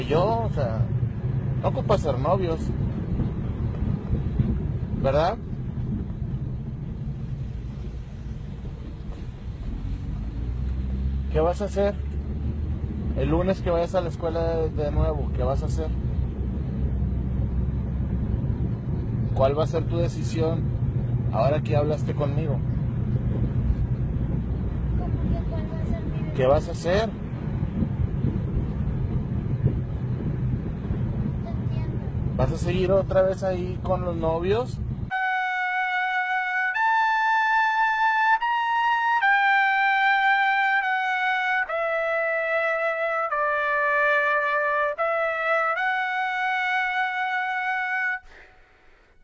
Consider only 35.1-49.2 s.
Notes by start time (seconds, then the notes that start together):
35.10 F#5
36.74 A5
38.40 A#5
39.21 G5
40.82 F#5
41.68 E5
43.30 D5
44.97 E5
45.76 F#5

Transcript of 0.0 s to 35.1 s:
yo, o sea, no ocupan ser novios. ¿Verdad? ¿Qué vas a hacer? El lunes que vayas a la escuela de nuevo, ¿qué vas a hacer? ¿Cuál va a ser tu decisión ahora que hablaste conmigo? ¿Cómo que cuál va a ser mi ¿Qué vas a hacer? ¿Vas a seguir otra vez ahí con los novios?